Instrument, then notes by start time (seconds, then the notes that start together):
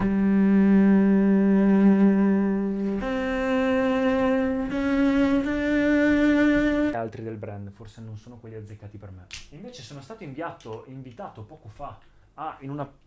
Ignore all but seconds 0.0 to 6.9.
cello
0.00 G3
3.01 C4
4.70 C#4
5.44 D4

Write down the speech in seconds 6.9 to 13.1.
altri del brand, forse non sono quelli azzeccati per me. Invece sono stato inviato, invitato poco fa a, in una